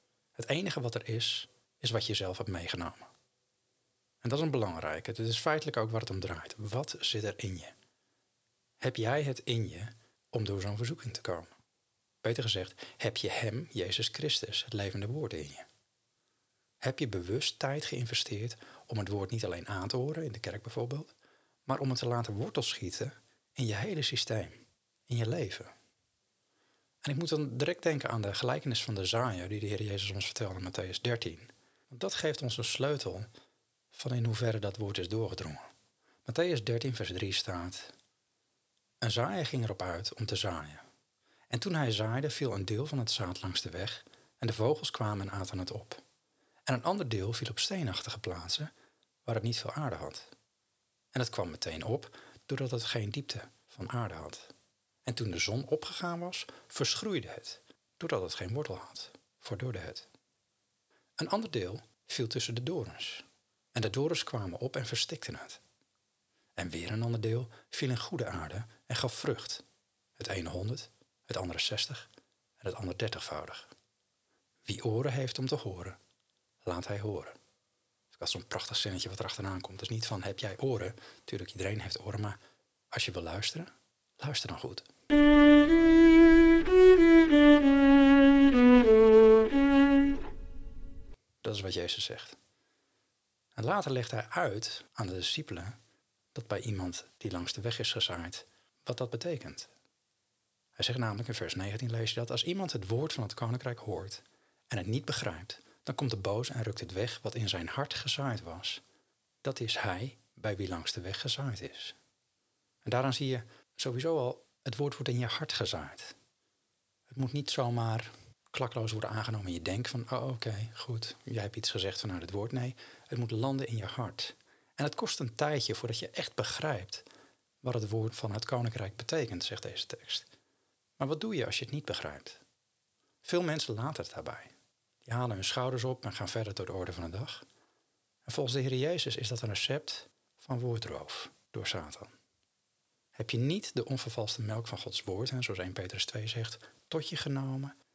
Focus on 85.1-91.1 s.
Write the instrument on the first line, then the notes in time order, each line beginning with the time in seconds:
viola
85.10 D4
85.67 E4
86.66 F#4
86.97 E4
87.29 D4
87.60 C#4
88.52 B3
88.84 A3
89.51 C#4